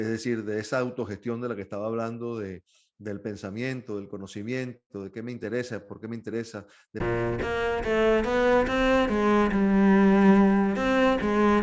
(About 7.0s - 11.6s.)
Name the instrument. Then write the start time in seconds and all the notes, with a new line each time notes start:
cello
7.00 A#2
7.41 A#3
7.84 A3
8.24 B3
8.67 C4
9.09 G#3
9.51 G3
10.76 C4
11.21 G#3